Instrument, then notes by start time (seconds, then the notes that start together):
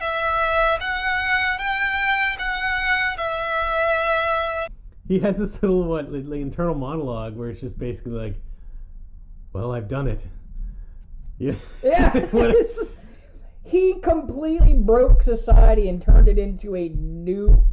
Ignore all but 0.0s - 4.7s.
violin
0.00 E5
0.80 F#5
1.58 G5
2.38 F#5
3.17 E5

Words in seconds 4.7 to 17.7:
he has this little what like, like, internal monologue where it's just basically like, "Well, I've done it." Yeah. yeah. Just- he completely broke society and turned it into a new.